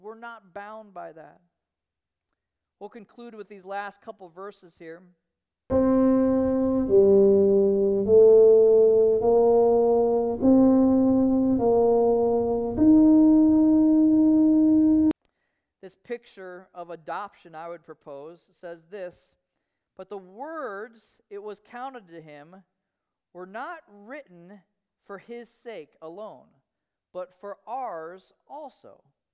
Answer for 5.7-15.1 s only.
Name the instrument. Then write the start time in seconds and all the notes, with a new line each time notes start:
tuba
5.70 C4
6.88 G3
8.05 A3
9.21 A#3
10.41 C4
11.58 A#3
12.76 D#4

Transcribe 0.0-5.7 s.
We're not bound by that. We'll conclude with these last couple verses here.